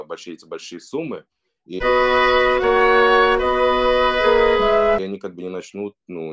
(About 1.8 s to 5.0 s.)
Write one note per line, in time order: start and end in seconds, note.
1.80 2.61 B3
1.80 4.20 F#4
1.80 2.60 B4
1.80 2.59 D#5
2.59 3.41 A#3
2.59 3.38 C#5
2.59 3.39 F#5
3.38 4.21 B3
3.38 4.98 B4
3.38 4.59 D#5
4.20 4.58 A#3
4.20 4.99 G#4
4.58 4.98 G#3
4.58 4.99 E5